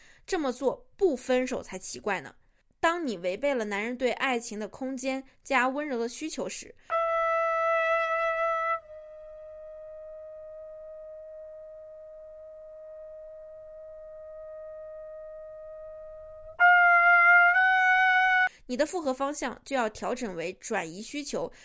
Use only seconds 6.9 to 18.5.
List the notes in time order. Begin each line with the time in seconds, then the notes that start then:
6.90 E5
8.80 D#5
16.59 F5
17.54 F#5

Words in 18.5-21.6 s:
你的复合方向就要调整为转移需求，